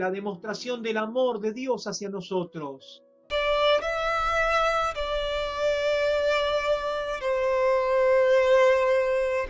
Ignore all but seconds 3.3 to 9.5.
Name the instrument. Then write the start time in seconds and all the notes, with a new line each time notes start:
violin
3.30 D5
3.81 E5
4.95 D5
7.20 C5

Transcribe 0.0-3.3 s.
la demostración del amor de Dios hacia nosotros.